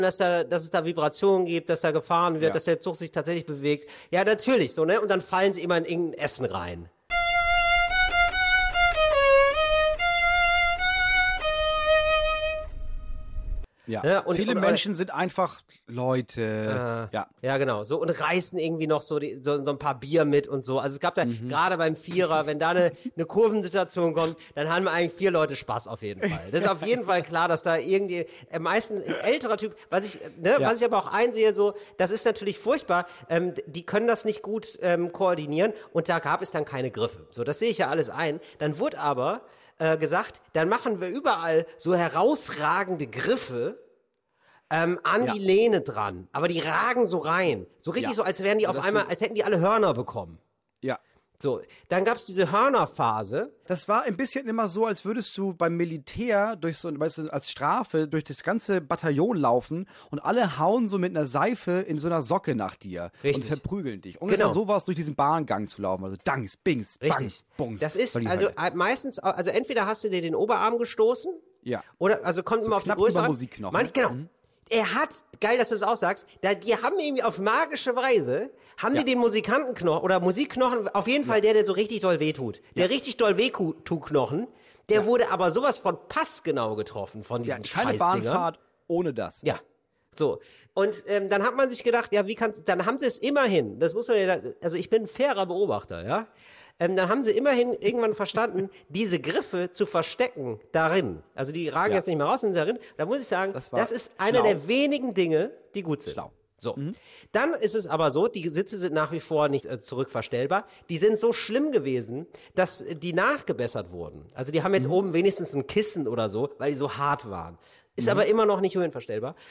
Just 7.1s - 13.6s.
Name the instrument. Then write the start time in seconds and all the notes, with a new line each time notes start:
violin
7.10 F5
7.89 F#5
8.10 F5
8.31 F#5
8.73 F5
8.94 D#5
9.12 C#5
9.53 D#5
9.99 F5
10.78 F#5
11.41 D#5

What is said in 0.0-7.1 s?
dass da, dass es da Vibrationen gibt, dass da gefahren wird, Ja. dass der Zug sich tatsächlich bewegt. Ja, natürlich, so, ne? Und dann fallen sie immer in irgendein Essen rein.